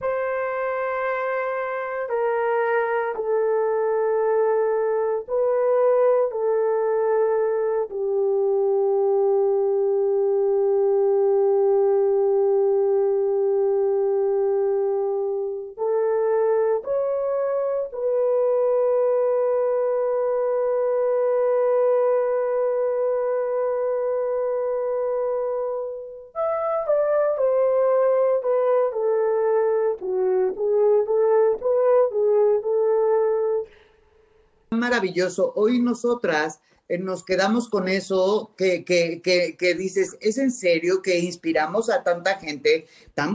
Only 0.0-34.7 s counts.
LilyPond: \new Staff \with { instrumentName = "horn" } { \time 4/4 \tempo 4 = 57 c''2 ais'4 a'4~ | a'4 b'4 a'4. g'8~ | g'1~ | g'2. a'4 |
cis''4 b'2.~ | b'1~ | b'4 e''8 d''8 c''4 b'8 a'8~ | a'8 fis'8 gis'8 a'8 b'8 gis'8 a'4 | }